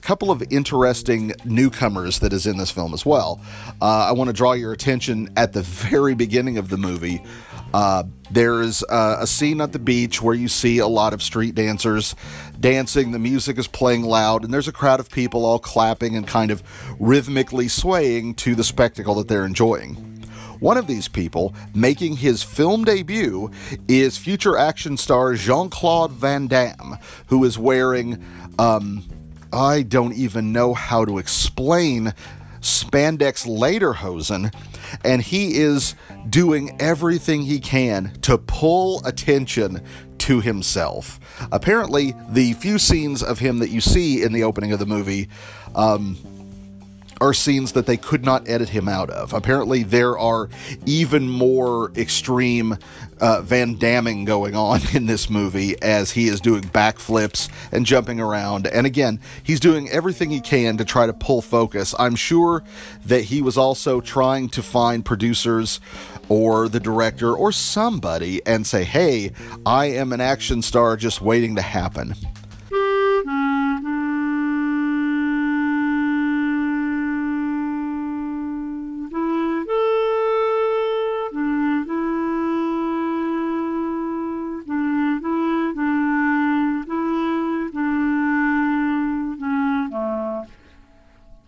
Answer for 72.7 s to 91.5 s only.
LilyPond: \new Staff \with { instrumentName = "clarinet" } { \time 4/4 \tempo 4 = 108 g'4 cis'4 d'2~ | d'1~ | d'2.~ d'8 e'8~ | e'8 a'2. d'8~ |
d'8 e'2.~ e'8~ | e'4. d'4 e'4 d'8~ | d'4. e'4. d'4~ | d'2 cis'4 a4 | }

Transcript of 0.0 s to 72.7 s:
a couple of interesting newcomers that is in this film as well. Uh, I want to draw your attention at the very beginning of the movie. Uh, there's uh, a scene at the beach where you see a lot of street dancers dancing. The music is playing loud, and there's a crowd of people all clapping and kind of rhythmically swaying to the spectacle that they're enjoying. One of these people, making his film debut, is future action star Jean Claude Van Damme, who is wearing, um, I don't even know how to explain spandex lederhosen and he is doing everything he can to pull attention to himself. Apparently, the few scenes of him that you see in the opening of the movie um, are scenes that they could not edit him out of. Apparently, there are even more extreme uh, Van Damming going on in this movie as he is doing backflips and jumping around. And again, he's doing everything he can to try to pull focus. I'm sure that he was also trying to find producers or the director or somebody and say, hey, I am an action star just waiting to happen.